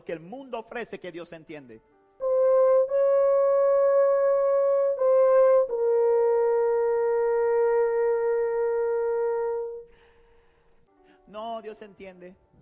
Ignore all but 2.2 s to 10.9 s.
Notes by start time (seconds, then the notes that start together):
2.20 C5
2.88 C#5
4.97 C5
5.69 A#4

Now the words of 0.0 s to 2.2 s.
que el mundo ofrece, que Dios entiende.